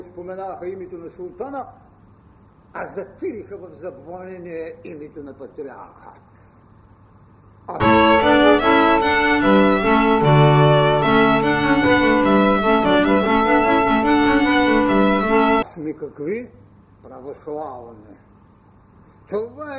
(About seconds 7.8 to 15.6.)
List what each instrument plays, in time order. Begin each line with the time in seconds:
7.80 double bass A3, clarinet E4, saxophone A4, violin C#5
8.21 double bass B3, clarinet D4, violin D5
8.39 saxophone G#4
8.59 double bass C#4, clarinet E4, saxophone A4, violin E5
9.01 double bass D4, clarinet D4, violin F#5
9.40 double bass G3, saxophone B4, violin E5
9.81 double bass A3, clarinet C#4, saxophone A4
10.21 double bass D3, clarinet F#4, violin D5
11.01 double bass A3, clarinet C#4, violin E5
11.41 clarinet D4, double bass D4, violin F#5
11.63 double bass C#4
11.82 double bass B3, saxophone B4
12.01 double bass A3
12.22 double bass G3, violin E5
12.59 double bass A3, clarinet C#4, saxophone A4
12.82 double bass F#3, clarinet D4, violin D5
13.02 double bass G3, saxophone B4, violin E5
13.23 double bass A3, clarinet C#4, saxophone A4
13.44 double bass B3, clarinet D4
13.63 double bass C#4, clarinet E4
13.81 clarinet C#4
13.88 double bass A3
14.02 double bass D4, clarinet D4, violin F#5
14.26 double bass C#4
14.43 double bass B3, saxophone B4
14.66 double bass A3
14.87 double bass G3, violin E5
15.22 double bass A3, clarinet C#4, saxophone A4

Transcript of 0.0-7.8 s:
и споменаха името на султана, а затириха в забвонение името на патриарха. А